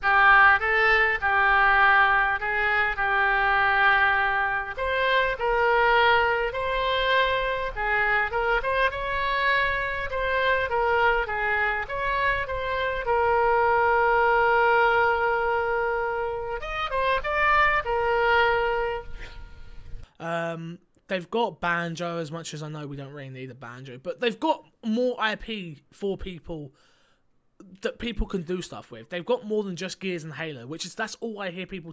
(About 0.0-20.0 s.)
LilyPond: \new Staff \with { instrumentName = "oboe" } { \time 4/4 \tempo 4 = 101 g'4 a'4 g'2 | gis'4 g'2. | c''4 ais'2 c''4~ | c''4 gis'4 ais'8 c''8 cis''4~ |
cis''4 c''4 ais'4 gis'4 | cis''4 c''4 ais'2~ | ais'1 | dis''8 c''8 d''4 ais'2 | }